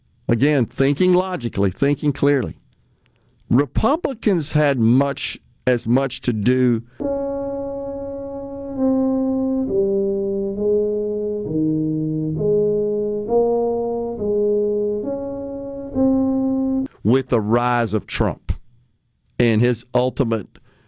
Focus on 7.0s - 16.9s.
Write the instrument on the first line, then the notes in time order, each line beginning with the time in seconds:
tuba
7.00 C#4
8.77 C4
9.68 G3
10.55 G#3
11.45 D#3
12.37 G#3
13.27 A#3
14.18 G#3
15.03 C#4
15.94 C4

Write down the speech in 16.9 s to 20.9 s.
with the rise of Trump and his ultimate